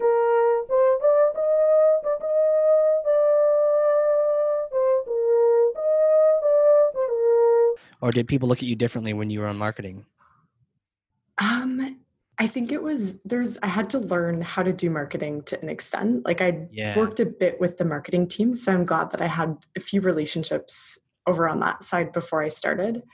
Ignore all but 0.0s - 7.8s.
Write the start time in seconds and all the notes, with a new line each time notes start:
0.00 A#4
0.69 C5
1.00 D5
1.35 D#5
2.03 D5
2.20 D#5
3.04 D5
4.71 C5
5.07 A#4
5.75 D#5
6.42 D5
6.94 C5
7.08 A#4